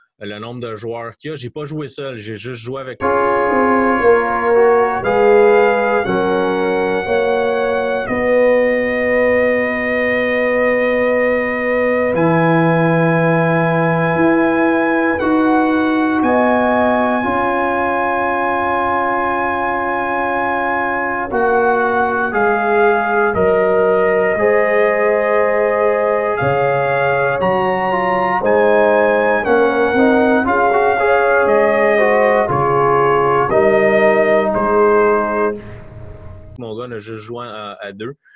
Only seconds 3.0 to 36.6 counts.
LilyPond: <<
  \new Staff \with { instrumentName = "trumpet" } { \time 4/4 \tempo 4 = 59 cis''2 f''4 fis''4~ | fis''4 dis''2.~ | dis''4 gis''2. | fis''4 gis''2.~ |
gis''2 fis''4 f''4 | dis''2. f''4 | ais''4 gis''4 fis''4 f''4 | dis''4 cis''4 dis''4 c''4 | }
  \new Staff \with { instrumentName = "horn" } { \time 4/4 gis'4 ais'4 b'4 ais'4 | cis''4 b'2.~ | b'1~ | b'4 dis''4 cis''2~ |
cis''1~ | cis''4 c''2 cis''4~ | cis''4 c''4 ais'4 gis'8 cis''8~ | cis''8 c''8 gis'4 ais'4 gis'4 | }
  \new Staff \with { instrumentName = "trombone" } { \time 4/4 f'4. fis'8 gis'4 cis'4 | fis'1~ | fis'4 e'2. | fis'2 f'2~ |
f'2 fis'4 gis'4 | ais'4 gis'2. | fis'8 f'8 dis'4 cis'8 dis'8 f'16 fis'16 gis'8~ | gis'8 fis'8 f'4 dis'2 | }
  \new Staff \with { instrumentName = "tuba" } { \time 4/4 cis'8 c'8 ais4 gis4 fis4 | ais4 b2.~ | b4 e2 e'4 | dis'4 b4 cis'2~ |
cis'2 ais4 gis4 | fis4 gis2 cis4 | fis4 gis4 ais8 c'8 cis'4 | gis4 cis4 g4 gis4 | }
>>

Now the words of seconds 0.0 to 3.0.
le nombre de joueurs qu'il y a, j'ai pas joué seul, j'ai juste joué avec